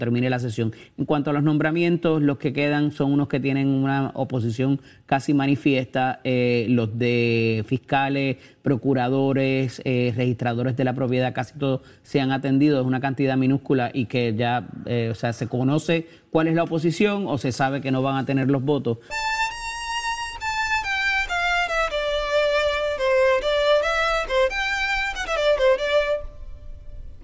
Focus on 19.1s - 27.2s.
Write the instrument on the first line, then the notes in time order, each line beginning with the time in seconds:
violin
19.10 A5
19.50 A#5
20.41 A5
20.83 G5
21.29 F5
21.68 E5
21.90 D5
22.98 C5
23.41 D5
23.82 E5
24.28 C5
24.49 G5
25.15 F#5
25.26 E5
25.36 D5
25.58 C5
25.78 D5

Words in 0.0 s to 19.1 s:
termine la sesión. En cuanto a los nombramientos, los que quedan son unos que tienen una oposición casi manifiesta, eh, los de fiscales, procuradores, eh, registradores de la propiedad, casi todos se han atendido, es una cantidad minúscula y que ya, eh, o sea, se conoce cuál es la oposición o se sabe que no van a tener los votos.